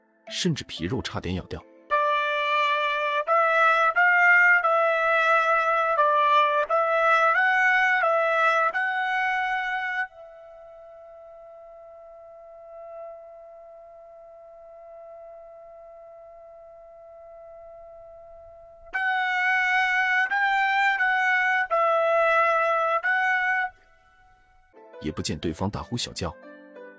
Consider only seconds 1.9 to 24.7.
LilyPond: \new Staff \with { instrumentName = "trumpet" } { \time 4/4 \tempo 4 = 88 d''2 e''4 f''4 | e''2 d''4 e''4 | fis''4 e''4 fis''2 | e''1~ |
e''1~ | e''1~ | e''4 fis''2 g''4 | fis''4 e''2 fis''4 | }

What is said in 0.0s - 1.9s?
甚至皮肉差点咬掉，